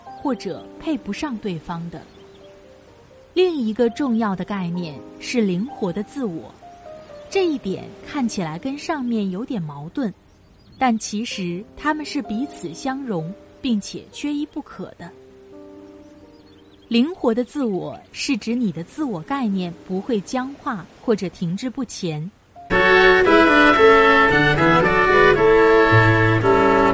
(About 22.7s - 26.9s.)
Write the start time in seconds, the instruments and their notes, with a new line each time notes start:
22.70 tuba F#3, cello F#4, oboe A4 C#5
23.25 tuba G#3, cello E4, oboe B4 E5
23.48 cello D4
23.75 tuba A3, cello C#4, oboe A4
24.30 tuba D3, cello D4, oboe F#5
24.55 tuba E3, cello B3, oboe G#4 E5
24.80 tuba F#3, oboe A4 D5
24.86 cello F#4
25.08 tuba G#3, oboe B4
25.34 tuba A3, cello E4, oboe A4 C#5
25.90 tuba A2
26.41 tuba G3, cello C#4, oboe E4 A4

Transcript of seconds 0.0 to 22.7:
或者配不上对方的。另一个重要的概念是灵活的自我。这一点看起来跟上面有点矛盾，但其实他们是彼此相容，并且缺一不可的。灵活的自我是指你的自我概念不会僵化或者停滞不前。